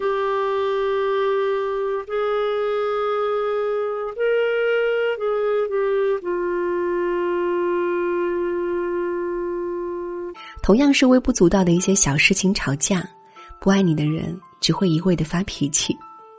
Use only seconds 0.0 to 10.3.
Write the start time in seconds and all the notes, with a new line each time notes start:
0.00 G4
2.07 G#4
4.15 A#4
5.17 G#4
5.68 G4
6.21 F4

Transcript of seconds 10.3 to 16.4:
同样是微不足道的一些小事情吵架，不爱你的人只会一味的发脾气，